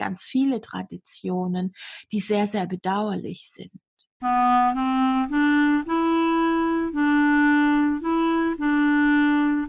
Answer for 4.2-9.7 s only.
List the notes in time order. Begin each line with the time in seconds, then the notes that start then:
4.21 B3
4.74 C4
5.29 D4
5.86 E4
6.92 D4
8.01 E4
8.58 D4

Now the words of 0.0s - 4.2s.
ganz viele Traditionen, die sehr, sehr bedauerlich sind.